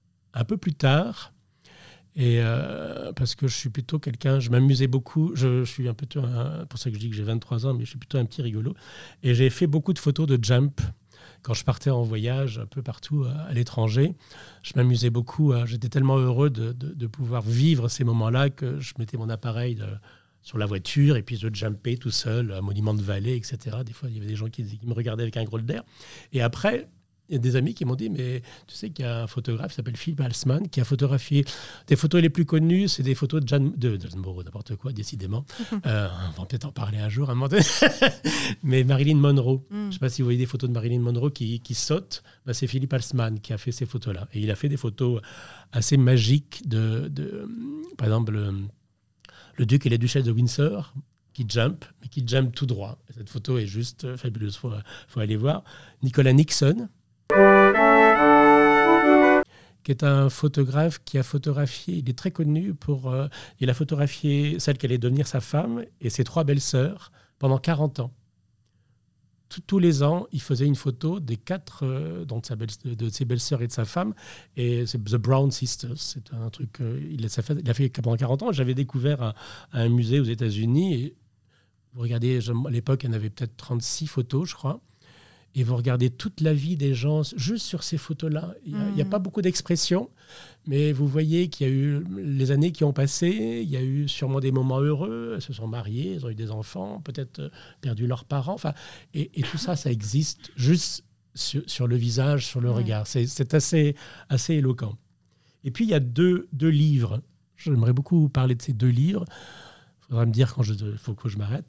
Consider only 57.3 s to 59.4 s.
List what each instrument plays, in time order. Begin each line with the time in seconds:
57.30 bassoon G3, saxophone G4, trumpet B4 D5
57.72 bassoon A3, saxophone C#4, trumpet A4 E5
58.15 bassoon D3, saxophone D4, trumpet F#5
58.81 saxophone E4
59.01 bassoon D4, saxophone F#4
59.20 trumpet B4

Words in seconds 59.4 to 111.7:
qui est un photographe qui a photographié, il est très connu pour... euh, il a photographié celle qui allait devenir sa femme et ses trois belles-sœurs pendant 40 ans. Tous les ans, il faisait une photo des quatre, euh, sa belle- de ses belles-sœurs et de sa femme. Et c'est The Brown Sisters. C'est un truc. euh, il, a, fait, il a fait pendant 40 ans. J'avais découvert à, un musée aux États-Unis. Vous regardez, à l'époque, il y en avait peut-être 36 photos, je crois. Et vous regardez toute la vie des gens juste sur ces photos-là. Il n'y a, Mhm. pas beaucoup d'expressions, mais vous voyez qu'il y a eu les années qui ont passé, il y a eu sûrement des moments heureux, elles se sont mariées, elles ont eu des enfants, peut-être euh, perdu leurs parents. Enfin, et, et tout ça, ça existe juste sur, sur le visage, sur le Ouais. regard. C'est assez, assez éloquent. Et puis, il y a deux, deux livres. J'aimerais beaucoup parler de ces deux livres. Il faudra me dire quand il faut que je m'arrête.